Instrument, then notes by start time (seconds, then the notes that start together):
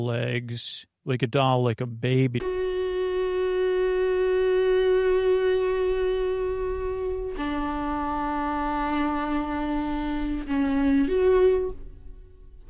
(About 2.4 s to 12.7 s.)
viola
2.40 F#4
7.37 D4
10.47 C#4
11.08 F#4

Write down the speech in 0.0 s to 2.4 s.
legs. like a doll, like a baby